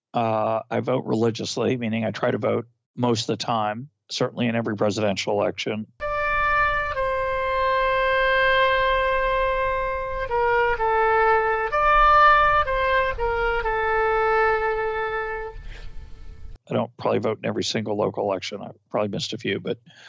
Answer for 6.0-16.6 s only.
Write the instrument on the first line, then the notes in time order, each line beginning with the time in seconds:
oboe
6.00 D5
6.95 C5
10.29 A#4
10.78 A4
11.71 D5
12.65 C5
13.17 A#4
13.63 A4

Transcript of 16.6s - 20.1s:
I don't probably vote in every single local election. I've probably missed a few, but